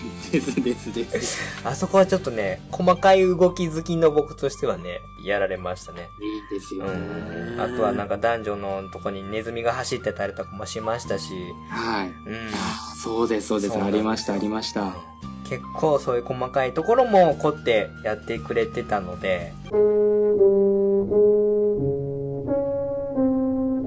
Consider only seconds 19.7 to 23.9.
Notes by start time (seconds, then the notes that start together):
19.71 G#3
20.37 G3
21.09 G#3
21.77 C#3
22.47 C#4
23.14 C4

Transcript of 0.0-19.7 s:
ですですです。あそこはちょっとね、細かい動き好きの僕としてはね、やられましたね。いいですようね。ん。あとはなんか男女のとこにネズミが走ってたりとかもしましたし、はい。うん。そうです、そうです。ありました、ありました。結構そういう細かいところも凝ってやってくれてたので、